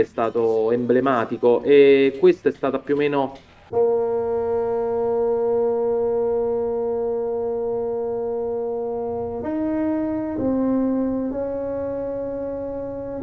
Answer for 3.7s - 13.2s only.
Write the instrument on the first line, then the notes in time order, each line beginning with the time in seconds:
tuba
3.72 A#3
9.42 D#4
10.38 C4
11.31 C#4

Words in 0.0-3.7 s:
stato emblematico e questo è stato più o meno